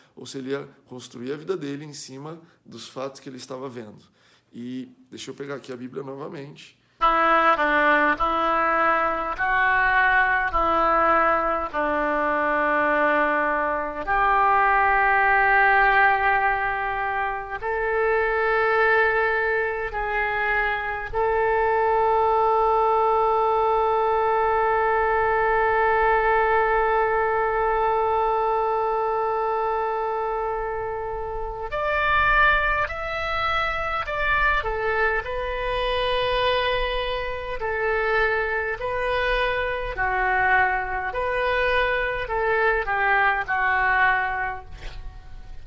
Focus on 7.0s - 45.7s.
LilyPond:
\new Staff \with { instrumentName = "oboe" } { \time 4/4 \tempo 4 = 51 e'8 d'8 e'4 fis'4 e'4 | d'2 g'2~ | g'4 a'2 gis'4 | a'1~ |
a'1~ | a'4 d''4 e''4 d''8 a'8 | b'2 a'4 b'4 | fis'4 b'4 a'8 g'8 fis'4 | }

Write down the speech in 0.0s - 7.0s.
ou se ele ia construir a vida dele em cima dos fatos que ele estava vendo. E deixa eu pegar aqui a Bíblia novamente.